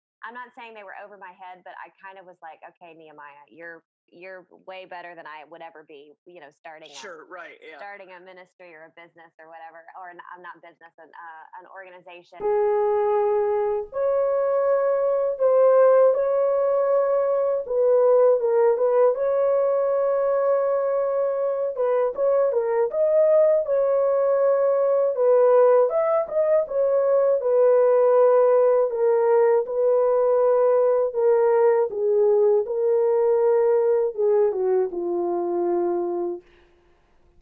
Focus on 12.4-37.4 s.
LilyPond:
\new Staff \with { instrumentName = "horn" } { \time 4/4 \tempo 4 = 80 gis'2 cis''2 | c''4 cis''2 b'4 | ais'8 b'8 cis''2.~ | cis''8 b'8 cis''8 ais'8 dis''4 cis''4~ |
cis''4 b'4 e''8 dis''8 cis''4 | b'2 ais'4 b'4~ | b'4 ais'4 gis'4 ais'4~ | ais'4 gis'8 fis'8 f'2 | }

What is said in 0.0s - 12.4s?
I'm not saying they were over my head, but I kind of was like, okay, Nehemiah, you're you're way better than I would ever be, you know, starting sure, a, right, yeah. starting a ministry or a business or whatever, or an, I'm not business, an uh, an organization.